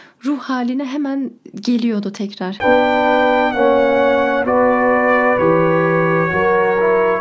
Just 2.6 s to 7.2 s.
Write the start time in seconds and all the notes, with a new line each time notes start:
2.60 B3 D4 B4 G5
3.51 A#3 C#4 C#5 F#5
4.44 B3 F#4 B4 D5
5.38 E3 G4 C#5
6.29 F#3 F#4 A#4
6.79 E4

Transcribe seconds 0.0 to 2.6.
ruh haline hemen geliyordu tekrar.